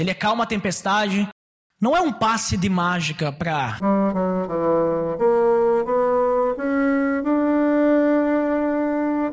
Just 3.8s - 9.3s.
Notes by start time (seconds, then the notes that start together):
3.80 G3
4.13 F#3
4.47 E3
5.18 A#3
5.85 B3
6.57 C#4
7.23 D4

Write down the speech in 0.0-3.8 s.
Ele acalma a tempestade. Não é um passe de mágica para